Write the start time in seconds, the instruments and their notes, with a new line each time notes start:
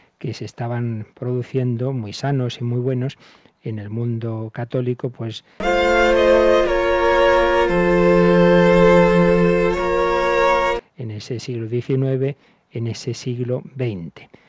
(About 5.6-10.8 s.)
5.60 cello A3, viola F4, violin C5 F5
6.15 violin D#5
6.66 cello A#3, violin A#4 C#5
7.67 cello F3, violin A4 C5
9.72 violin A#4 C#5
9.78 cello A#3